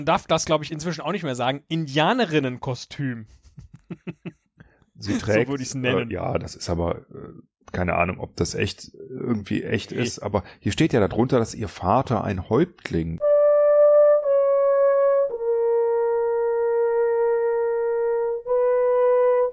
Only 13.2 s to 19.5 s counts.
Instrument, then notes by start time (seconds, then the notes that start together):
horn
13.20 D5
14.23 C#5
15.30 A#4
18.45 B4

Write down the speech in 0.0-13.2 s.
darf das glaube ich inzwischen auch nicht mehr sagen, Indianerinnenkostüm. Sie trägt, würde ich's nennen. Äh, ja, das ist aber äh, keine Ahnung, ob das echt irgendwie echt ist, aber hier steht ja darunter, dass ihr Vater ein Häuptling